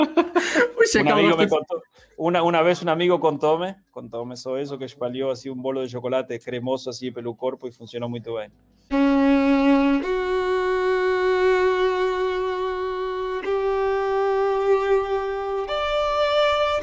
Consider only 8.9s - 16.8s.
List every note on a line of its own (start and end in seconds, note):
8.91 10.03 C#4
10.03 13.42 F#4
13.44 15.68 G4
15.68 16.81 D5